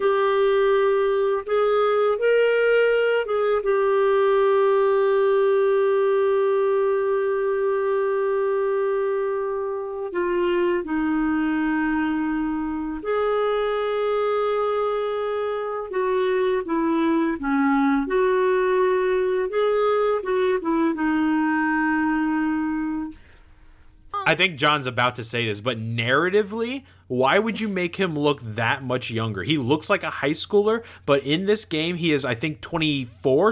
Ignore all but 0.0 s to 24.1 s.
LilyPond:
\new Staff \with { instrumentName = "clarinet" } { \time 4/4 \tempo 4 = 83 g'2 gis'4 ais'4~ | ais'8 gis'8 g'2.~ | g'1~ | g'2 f'4 dis'4~ |
dis'2 gis'2~ | gis'2 fis'4 e'4 | cis'4 fis'2 gis'4 | fis'8 e'8 dis'2. | }